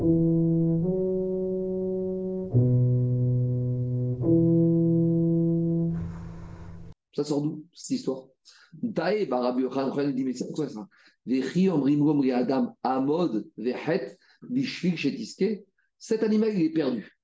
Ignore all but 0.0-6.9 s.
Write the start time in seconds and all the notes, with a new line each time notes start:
0.00 E3
0.82 F#3
2.53 B2
4.23 E3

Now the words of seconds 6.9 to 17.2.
Ça sort d'où cette histoire? Tae, bah, Rabbi Yochanan, dit, mais c'est quoi ça? Vechi omrim adam amod vehet bishvil shetiske. Cet animal, il est perdu.